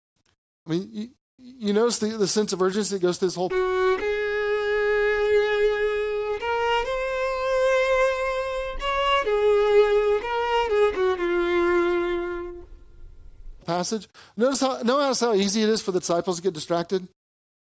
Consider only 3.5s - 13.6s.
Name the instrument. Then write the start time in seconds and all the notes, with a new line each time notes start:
violin
3.50 F#4
3.99 G#4
6.40 A#4
6.85 C5
8.80 C#5
9.25 G#4
10.22 A#4
10.69 G#4
10.95 F#4
11.18 F4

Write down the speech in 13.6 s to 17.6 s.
passage? Notice how, notice how easy it is for the disciples to get distracted?